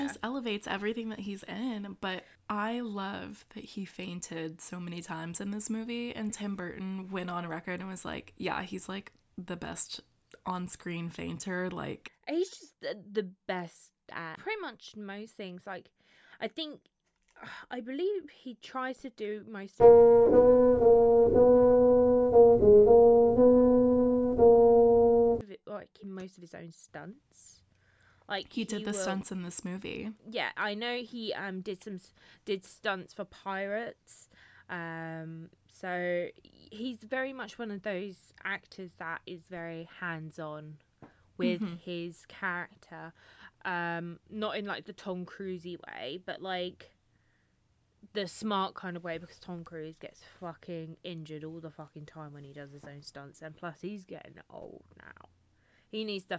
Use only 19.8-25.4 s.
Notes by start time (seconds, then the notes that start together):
19.80 A#3
20.32 B3
20.80 A#3
21.34 B3
22.32 A#3
22.61 G#3
22.86 A#3
23.36 B3
24.38 A#3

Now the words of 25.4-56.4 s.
of it like in most of his own stunts like he did the will- stunts in this movie. yeah i know he um did some did stunts for pirates Um, so he's very much one of those actors that is very hands on with Mhm. his character. Um, not in like the Tom Cruisey way, but like the smart kind of way because Tom Cruise gets fucking injured all the fucking time when he does his own stunts, and plus he's getting old now. He needs to